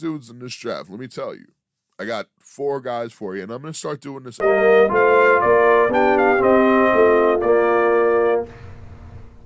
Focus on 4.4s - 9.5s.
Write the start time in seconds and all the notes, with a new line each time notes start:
4.40 G3 A#3 A#4 D#5
4.88 A3 F4 C5
4.94 F5
5.41 A#3 A#4 D5
5.88 B3 D4 G4 G5
6.17 F5
6.37 C4 D#5
6.93 A3 F4
7.40 A#3 D5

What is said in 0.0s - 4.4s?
dudes in this draft. Let me tell you, I got four guys for you, and I'm going to start doing this